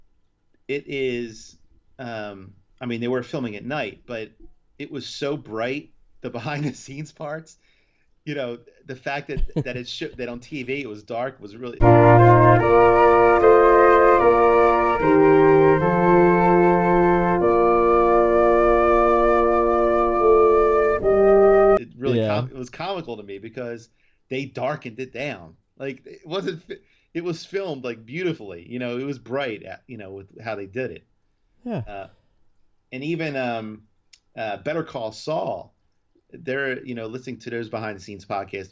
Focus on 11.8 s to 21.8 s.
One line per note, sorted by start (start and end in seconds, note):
11.80 12.60 A#2
11.80 12.21 D4
11.80 12.59 F4
11.80 12.18 A#4
12.18 12.58 D#4
12.18 12.58 C5
12.58 13.39 A#3
12.58 14.98 F4
12.58 13.39 A#4
12.58 13.40 D5
13.39 14.19 A3
13.39 14.20 C5
13.39 14.18 D#5
14.18 15.00 A#3
14.18 15.80 A#4
14.18 14.98 D5
15.00 15.79 D#3
15.00 15.80 G4
15.00 17.40 C5
15.79 17.39 F3
15.79 21.00 F4
15.79 17.39 A4
17.39 20.19 A#3
17.39 21.77 A#4
17.39 21.00 D5
20.19 20.99 A3
21.01 21.77 G3
21.01 21.77 G4
21.01 21.77 D#5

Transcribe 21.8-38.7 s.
it really Yeah. com- it was comical to me because they darkened it down. Like it wasn't. It was filmed like beautifully. You know, it was bright. uh, You know, with how they did it Yeah. uh, and even um, uh, Better Call Saul, they're you know listening to those behind the scenes podcasts.